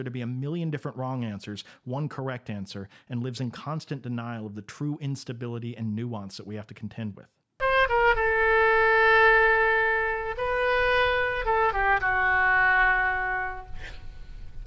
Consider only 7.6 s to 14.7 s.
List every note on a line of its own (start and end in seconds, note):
7.60 7.88 C5
7.89 8.15 A#4
8.15 10.35 A4
10.37 11.45 B4
11.45 11.72 A4
11.72 12.00 G4
12.00 13.65 F#4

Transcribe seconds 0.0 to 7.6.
to be a million different wrong answers, one correct answer, and lives in constant denial of the true instability and nuance that we have to contend with.